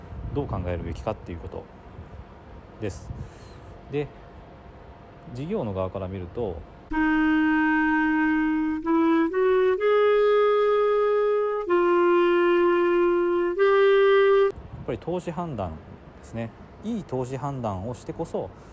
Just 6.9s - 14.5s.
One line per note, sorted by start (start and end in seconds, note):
6.91 8.81 D#4
8.82 9.29 E4
9.29 9.77 F#4
9.77 11.66 G#4
11.66 13.56 F4
13.56 14.51 G4